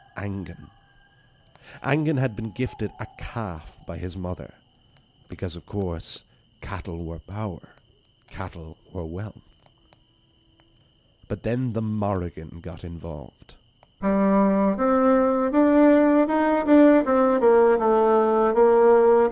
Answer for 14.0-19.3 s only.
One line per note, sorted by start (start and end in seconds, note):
14.02 14.76 G3
14.76 15.51 C4
15.51 16.27 D4
16.27 16.65 D#4
16.65 17.03 D4
17.05 17.40 C4
17.40 17.78 A#3
17.78 18.54 A3
18.54 19.30 A#3